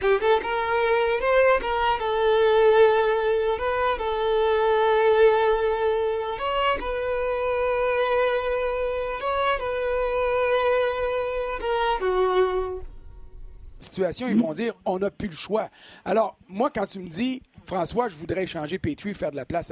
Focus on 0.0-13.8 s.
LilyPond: \new Staff \with { instrumentName = "violin" } { \time 4/4 \tempo 4 = 150 g'8 a'8 ais'2 c''4 | ais'4 a'2.~ | a'4 b'4 a'2~ | a'1 |
cis''4 b'2.~ | b'2. cis''4 | b'1~ | b'4 ais'4 fis'2 | }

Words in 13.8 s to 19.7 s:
situation, ils vont dire on n'a plus le choix. Alors, moi, quand tu me dis, François, je voudrais échanger Petrie, faire de la place